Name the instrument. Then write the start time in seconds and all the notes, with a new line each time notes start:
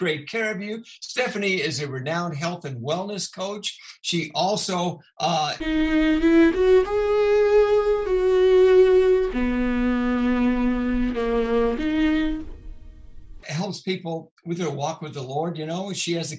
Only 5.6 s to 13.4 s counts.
viola
5.60 D#4
6.20 E4
6.53 F#4
6.85 G#4
8.06 F#4
9.33 B3
11.15 A#3
11.78 D#4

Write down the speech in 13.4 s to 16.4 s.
helps people with their walk with the Lord. You know, she has a